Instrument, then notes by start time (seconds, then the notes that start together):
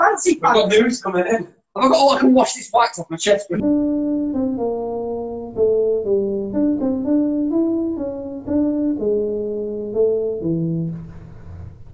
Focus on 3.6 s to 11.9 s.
tuba
3.60 D4
4.33 C4
4.57 A#3
5.56 A3
6.05 G3
6.53 D4
6.80 C4
7.04 D4
7.50 E4
7.97 C#4
8.47 D4
8.99 G#3
9.93 A3
10.41 E3